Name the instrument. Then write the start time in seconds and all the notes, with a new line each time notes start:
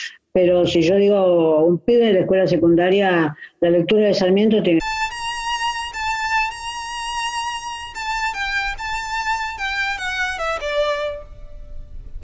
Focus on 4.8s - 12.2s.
violin
4.80 A5
5.10 A#5
5.93 A5
6.50 A#5
7.94 A5
8.33 G5
8.78 A5
9.58 G5
9.97 F#5
10.38 E5
10.60 D5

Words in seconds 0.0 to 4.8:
Pero si yo digo un pibe de la escuela secundaria, la lectura de Sarmiento tiene